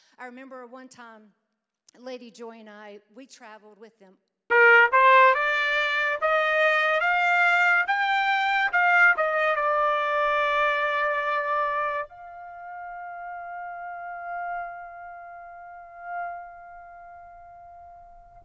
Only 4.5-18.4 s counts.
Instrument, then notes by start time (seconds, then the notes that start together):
trumpet
4.50 A#4
4.92 C5
5.34 D5
6.21 D#5
7.00 F5
7.87 G5
8.72 F5
9.16 D#5
9.55 D5
12.08 F5